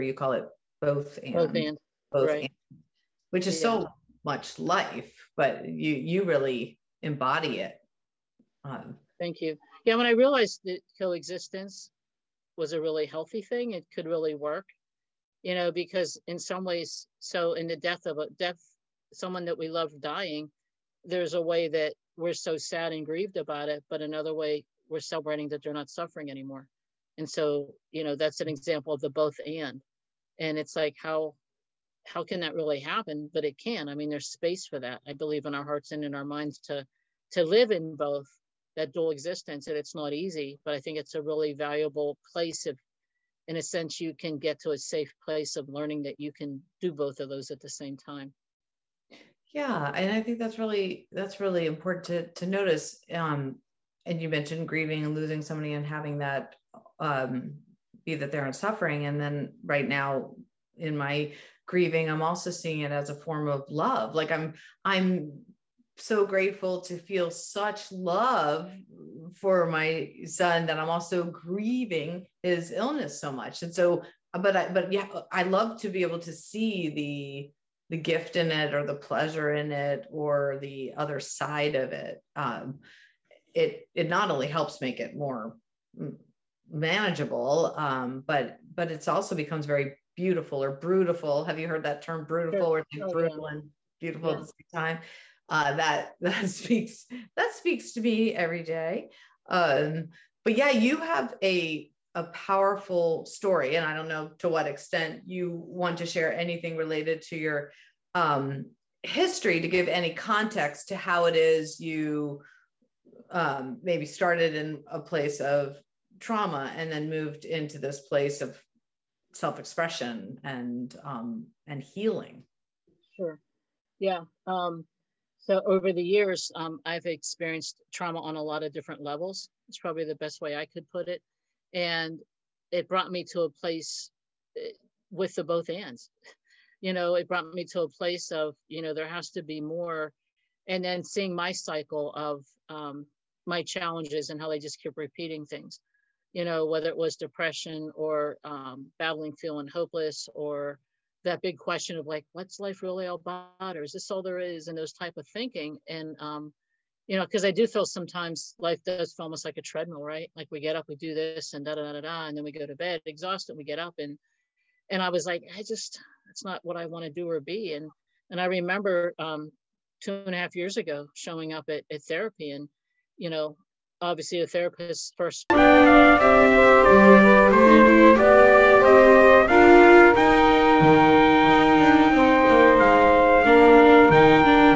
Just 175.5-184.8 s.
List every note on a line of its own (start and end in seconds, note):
175.50 176.17 B3
175.50 176.19 D4
175.50 176.49 D5
175.56 175.86 G5
175.86 176.19 F5
176.17 176.83 C4
176.17 177.66 G4
176.17 176.84 E5
176.55 177.21 C5
176.84 177.51 G3
176.84 177.50 D5
177.21 177.53 B4
177.51 178.17 A3
177.51 178.17 C5
177.51 178.18 C5
177.66 177.82 D#4
177.87 178.14 E4
178.14 178.82 B3
178.14 179.46 G4
178.14 178.84 D5
178.14 178.79 D5
178.79 179.48 C4
178.79 179.45 C5
178.79 179.48 D#5
179.48 180.14 D4
179.48 180.14 F4
179.48 182.12 A#4
179.48 180.14 F5
180.14 183.44 D#4
180.14 180.80 D#4
180.14 182.78 G5
180.80 181.46 D#3
181.46 181.79 D#4
181.80 182.11 D4
182.11 182.44 C4
182.11 183.45 C5
182.48 182.79 A#3
182.78 183.45 G#3
182.78 184.10 F5
183.45 184.10 A#3
183.45 184.11 D4
183.45 184.75 A#4
184.10 184.75 D#3
184.10 184.44 D#4
184.10 184.75 G5
184.44 184.75 D4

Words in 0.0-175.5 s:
you call it both and both and both right. and, which is yeah. so much life but you you really embody it um, thank you yeah when i realized that coexistence was a really healthy thing it could really work you know because in some ways so in the death of a death someone that we love dying there's a way that we're so sad and grieved about it but another way we're celebrating that they're not suffering anymore. And so you know that's an example of the both and. And it's like how how can that really happen? But it can. I mean there's space for that i believe in our hearts and in our minds to to live in both that dual existence and it's not easy but i think it's a really valuable place if in a sense you can get to a safe place of learning that you can do both of those at the same time. Yeah and i think that's really that's really important to to notice um and you mentioned grieving and losing somebody and having that um be that they're in suffering. And then right now in my grieving i'm also seeing it as a form of love. Like i'm i'm so grateful to feel such love for my son that I'm also grieving his illness so much. And so, but I, but yeah, I love to be able to see the the gift in it or the pleasure in it or the other side of it. Um, it it not only helps make it more manageable, um, but but it's also becomes very beautiful or brutal. Have you heard that term brutal or oh, brutal and beautiful yeah. at the same time? Uh, that that speaks that speaks to me every day. Um, but yeah, you have a a powerful story, and I don't know to what extent you want to share anything related to your um, history to give any context to how it is you um, maybe started in a place of trauma and then moved into this place of self-expression and um, and healing. Sure. Yeah. Um, so over the years, um, I've experienced trauma on a lot of different levels. It's probably the best way I could put it, and it brought me to a place eh, with the both ends. You know, it brought me to a place of you know there has to be more, and then seeing my cycle of um, my challenges and how they just keep repeating things you know whether it was depression or um, battling feeling hopeless or that big question of like what's life really all about? Or is this all there is? And those type of thinking. And um, you know because i do feel sometimes life does feel almost like a treadmill right? Like we get up we do this and da da da da and then we go to bed exhausted we get up and and i was like i just that's not what i want to do or be. And and i remember um, two and a half years ago showing up at, at therapy. And you know, obviously the therapist first